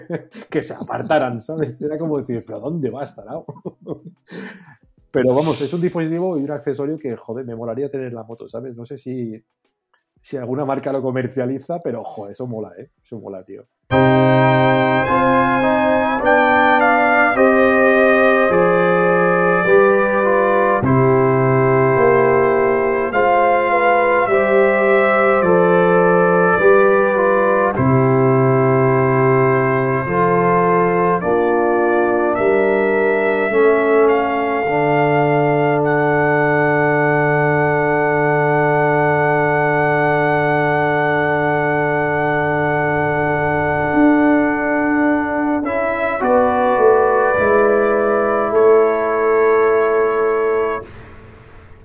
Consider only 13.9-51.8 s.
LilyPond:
<<
  \new Staff \with { instrumentName = "trumpet" } { \time 4/4 \tempo 4 = 52 g''4 gis''4 g''8 f''8 dis''4 | d''2 c''2 | f''4 e''4 d''2 | c''2. d''4 |
e''4. f''4. fis''4~ | fis''1~ | fis''2.~ fis''8 e''8 | d''2 cis''2 | }
  \new Staff \with { instrumentName = "horn" } { \time 4/4 c''2 d''4 c''4~ | c''4 b'4 g'2 | c''8 b'8 c''2 b'4 | g'2 a'4 f'4 |
ais'4 a'2.~ | a'1~ | a'1 | b'2 a'2 | }
  \new Staff \with { instrumentName = "trombone" } { \time 4/4 dis'4 f'8 dis'8 d'4 g'4 | gis'4 g'8 f'8 e'2 | f'4 g'4 a'4 g'8 f'8 | e'2 f'4 d'4~ |
d'4 cis'4 d'2~ | d'1~ | d'2.~ d'8 e'8 | fis'4 e'2. | }
  \new Staff \with { instrumentName = "tuba" } { \time 4/4 c4 c'4 b4 c'4 | f4 g4 c4 ais4 | gis4 g4 f4 g4 | c2 f4 ais4 |
g4 a4 d2~ | d1~ | d2 d'4. cis'8 | b8 a8 gis4 a2 | }
>>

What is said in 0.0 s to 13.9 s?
que se apartaran, ¿sabes? Era como decir, pero ¿dónde vas, tarao? Pero vamos, es un dispositivo y un accesorio que, joder, me molaría tener en la moto, ¿sabes? No sé si, si alguna marca lo comercializa, pero, joder, eso mola, ¿eh? Eso mola, tío.